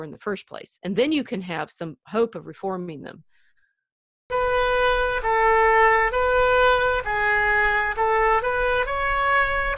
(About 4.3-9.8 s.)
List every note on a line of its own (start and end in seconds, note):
4.30 5.21 B4
5.22 6.11 A4
6.11 7.02 B4
7.04 7.95 G#4
7.97 8.42 A4
8.42 8.85 B4
8.85 9.76 C#5